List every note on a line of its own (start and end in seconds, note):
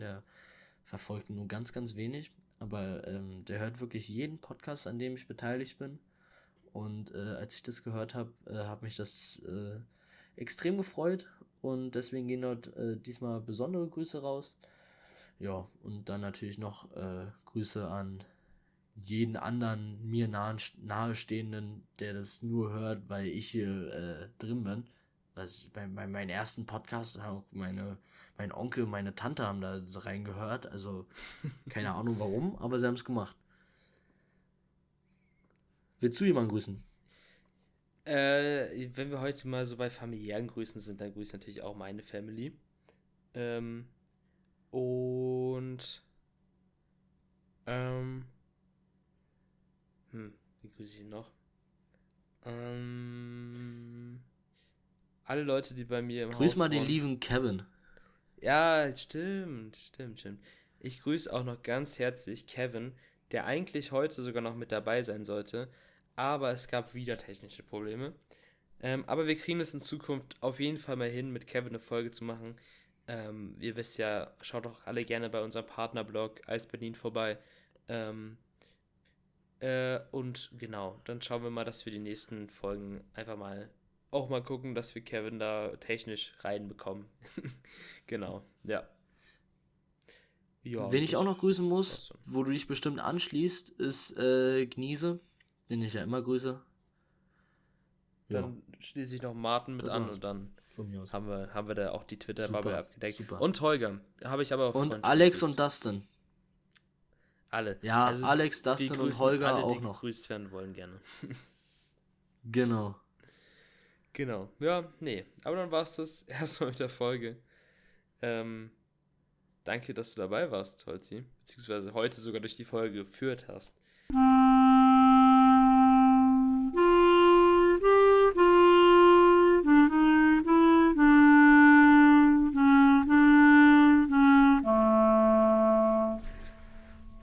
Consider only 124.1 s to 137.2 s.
124.10 126.73 C4
126.73 127.79 F4
127.80 128.32 G4
128.34 129.63 F4
129.63 129.88 D4
129.88 130.40 D#4
130.43 130.94 E4
130.94 132.52 D4
132.52 133.04 C#4
133.06 134.08 D4
134.08 134.60 C#4
134.62 136.20 A3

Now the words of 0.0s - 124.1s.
Der verfolgt nur ganz, ganz wenig. Aber ähm, der hört wirklich jeden Podcast, an dem ich beteiligt bin. Und äh, als ich das gehört habe, äh, hat mich das äh, extrem gefreut. Und deswegen gehen dort äh, diesmal besondere Grüße raus. Ja, und dann natürlich noch äh, Grüße an jeden anderen mir nahen, nahestehenden, der das nur hört, weil ich hier äh, drin bin. Was, bei, bei meinem ersten Podcast auch meine, mein Onkel, meine Tante haben da reingehört. Also keine Ahnung warum, aber sie haben es gemacht. Willst du jemanden grüßen? Äh, wenn wir heute mal so bei familiären Grüßen sind, dann grüße natürlich auch meine Family. Ähm, und ähm, hm, wie grüße ich ihn noch? Ähm, alle Leute, die bei mir im Grüß Haus mal den wohnen. lieben Kevin. Ja, stimmt, stimmt, stimmt. Ich grüße auch noch ganz herzlich Kevin, der eigentlich heute sogar noch mit dabei sein sollte, aber es gab wieder technische Probleme. Ähm, aber wir kriegen es in Zukunft auf jeden Fall mal hin, mit Kevin eine Folge zu machen. Ähm, ihr wisst ja, schaut doch alle gerne bei unserem Partnerblog Eis Berlin vorbei. Ähm, äh, und genau, dann schauen wir mal, dass wir die nächsten Folgen einfach mal auch mal gucken, dass wir Kevin da technisch reinbekommen. genau, ja. Ja, Wen ich auch noch grüßen muss, wo du dich bestimmt anschließt, ist äh, Gniese, den ich ja immer grüße. Dann ja. schließe ich noch Martin mit das an und dann haben wir, haben wir da auch die Twitter-Bubble abgedeckt. Super. Und Holger, habe ich aber auch Und Alex und Dustin. Alle. Ja, also Alex, Dustin und Holger alle, auch noch. grüßt werden wollen gerne. genau. Genau. Ja, nee. Aber dann war es das erstmal mit der Folge. Ähm, danke, dass du dabei warst, Holzi. Beziehungsweise heute sogar durch die Folge geführt hast.